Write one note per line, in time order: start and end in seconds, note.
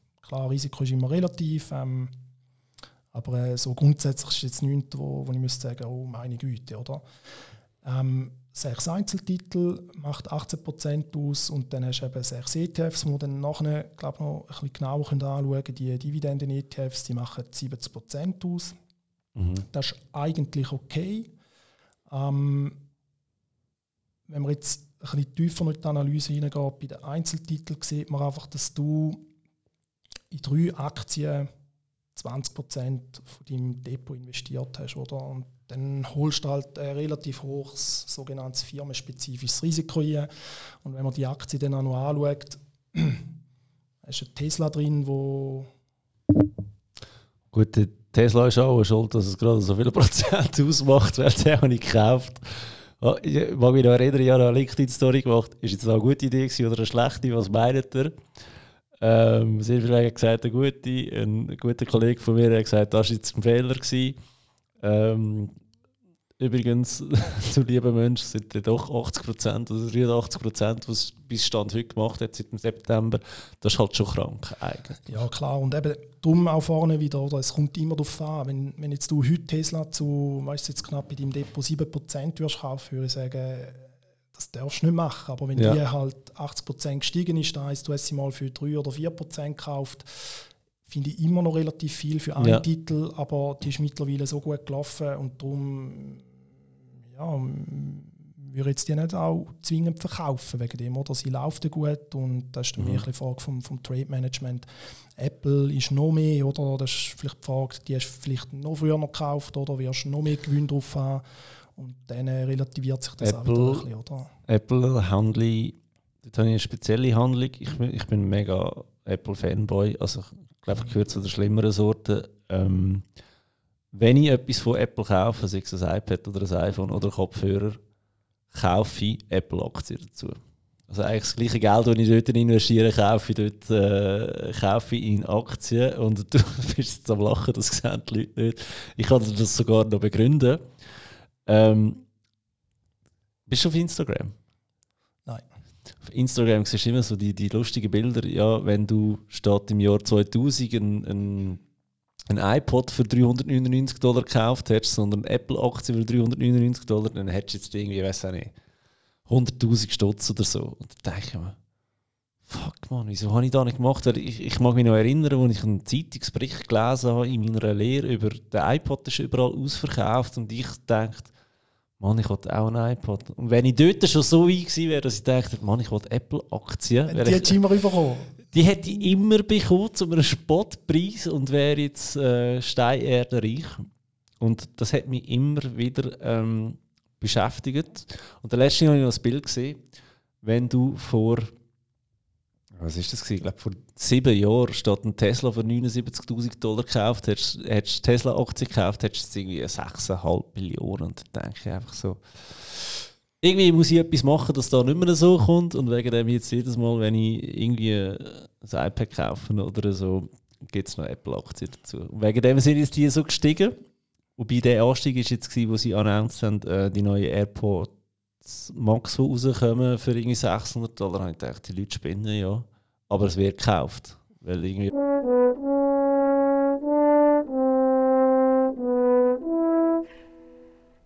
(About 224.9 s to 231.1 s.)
224.90 225.22 C#4
225.22 225.54 B3
225.54 226.81 C#4
226.81 227.45 D4
227.46 228.75 C4
228.76 229.41 B3
229.41 230.06 E4